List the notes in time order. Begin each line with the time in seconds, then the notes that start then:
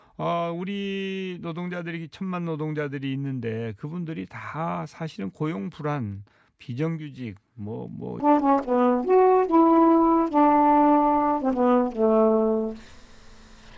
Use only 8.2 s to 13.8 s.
8.20 D4
8.39 C#4
8.64 B3
9.05 F#4
9.46 E4
10.28 D4
11.42 C4
11.52 B3
11.92 A3